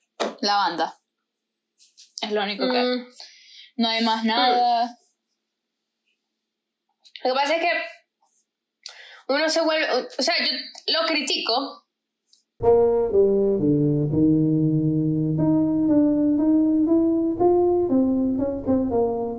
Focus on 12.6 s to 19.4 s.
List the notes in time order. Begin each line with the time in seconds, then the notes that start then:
12.62 A#3
13.12 G3
13.59 D3
14.12 D#3
15.38 D#4
15.88 D4
16.38 D#4
16.86 E4
17.39 F4
17.89 C4
18.38 C#4
18.66 C4
18.90 A#3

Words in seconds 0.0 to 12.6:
Lavanda. Es lo único que mm, No hay más nada. lo que pasa es que uno se vuelve, o sea, yo lo critico,